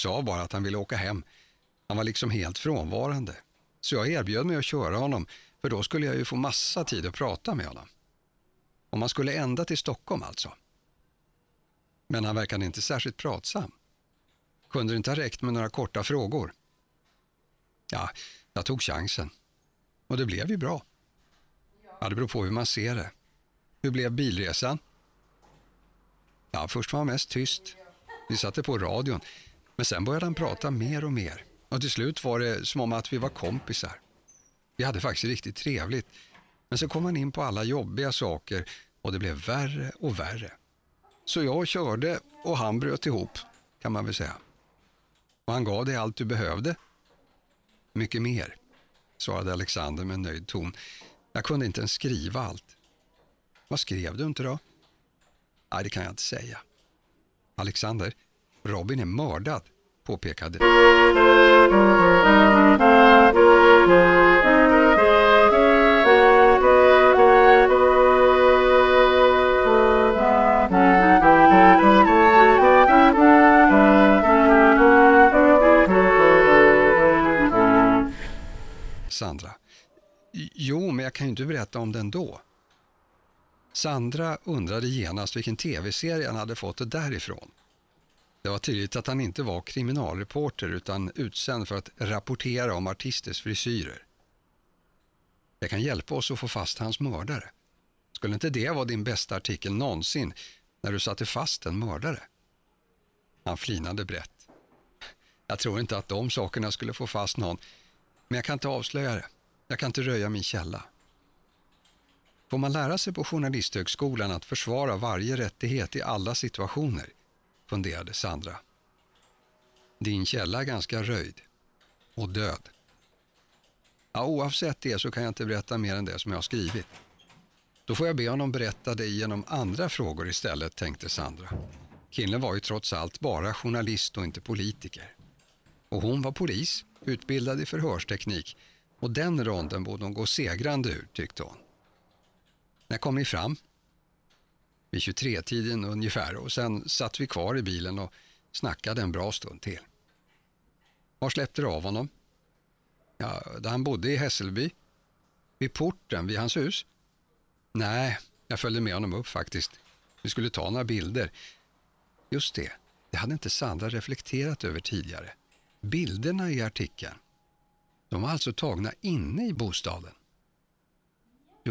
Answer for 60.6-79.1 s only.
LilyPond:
<<
  \new Staff \with { instrumentName = "flute" } { \time 4/4 \tempo 4 = 110 cis''4 c''4 cis''4 dis''4 | f''4 cis''4 c''4 dis''4~ | dis''4 e''4 fis''4 dis''4 | fis''4 dis''2.~ |
dis''4. e''4 fis''4 g''8~ | g''8 b''8 a''4 g''4 fis''4 | e''2 fis''4 d''4 | cis''4 b'2 a'4 | }
  \new Staff \with { instrumentName = "oboe" } { \time 4/4 ais'4 c''4 ais'2 | c''4 ais'4 gis'4. ais'8 | c''4 cis''2 b'4 | cis''4 b'2.~ |
b'2~ b'8 a'4 g'8 | a'8 b'8 cis''4 d''8 e''8 a'4 | b'4 a'8 g'8 fis'4. gis'8 | a'2~ a'8 gis'8 e'4 | }
  \new Staff \with { instrumentName = "clarinet" } { \time 4/4 f'2. dis'8 d'8 | c'4 f'2 dis'4 | gis'2 fis'2~ | fis'1~ |
fis'4. b4 cis'8 dis'8 e'8~ | e'4. fis'4 e'8 d'4~ | d'4 cis'2 d'8 e'8 | fis'2 e'8. d'16 cis'4 | }
  \new Staff \with { instrumentName = "bassoon" } { \time 4/4 ais4 a4 g8 f8 g4 | a4 ais4 f4 c'4 | gis4 cis'4 ais4 b4 | ais4 b2.~ |
b8 a4 gis4 fis4 e8 | fis8 g8 a4 b8 cis'8 d'4 | g4 a4 ais4 b4 | fis8 e8 d4 e4 a,4 | }
>>